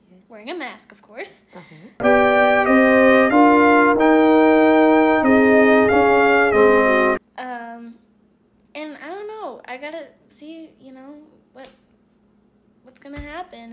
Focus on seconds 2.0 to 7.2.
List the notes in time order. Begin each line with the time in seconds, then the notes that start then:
2.00 B3 G4 D5 G5
2.65 C4 C5 D#5
3.30 D4 F4 A#4 F5
3.94 D#4 G5
5.22 C4 G#4 D#5
5.88 C#4 F5
6.51 G#3 C4 D#5
6.85 F#4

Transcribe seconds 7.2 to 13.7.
Um, and I don't know, I got to see, you know, what what's going to happen.